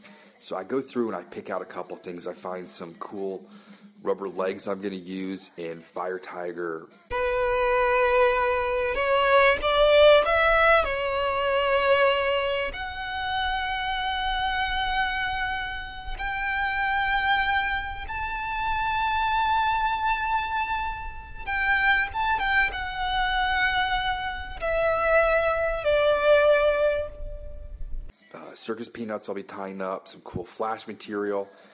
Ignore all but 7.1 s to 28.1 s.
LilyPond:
\new Staff \with { instrumentName = "violin" } { \time 4/4 \tempo 4 = 96 b'2. cis''4 | d''4 e''4 cis''2~ | cis''4 fis''2.~ | fis''2~ fis''8 g''4.~ |
g''4. a''2~ a''8~ | a''2. g''4 | a''8 g''8 fis''2. | e''2 d''2 | }